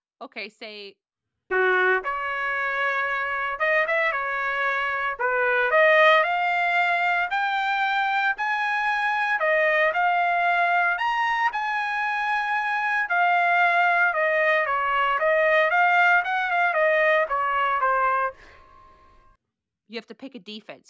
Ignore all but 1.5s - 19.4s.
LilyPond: \new Staff \with { instrumentName = "trumpet" } { \time 4/4 \tempo 4 = 114 fis'4 cis''2. | dis''8 e''8 cis''2 b'4 | dis''4 f''2 g''4~ | g''4 gis''2 dis''4 |
f''2 ais''4 gis''4~ | gis''2 f''2 | dis''4 cis''4 dis''4 f''4 | fis''8 f''8 dis''4 cis''4 c''4 | }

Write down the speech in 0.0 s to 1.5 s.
okay, say